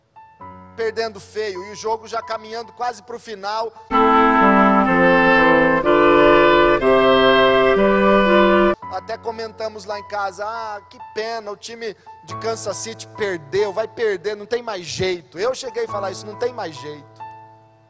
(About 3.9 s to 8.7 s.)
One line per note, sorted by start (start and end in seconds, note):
3.90 4.39 A3
3.90 5.83 C4
3.90 4.84 E4
3.90 4.86 A4
4.40 4.87 G3
4.84 5.34 F3
4.84 5.81 A4
4.84 5.83 C5
5.34 5.83 E3
5.83 6.79 D3
5.83 6.79 F4
5.83 6.80 B4
5.83 6.80 D5
6.79 7.75 C3
6.79 8.25 G4
6.79 7.76 C5
6.79 7.77 E5
7.75 8.72 G3
7.75 8.73 B4
7.75 8.74 D5
8.25 8.73 F4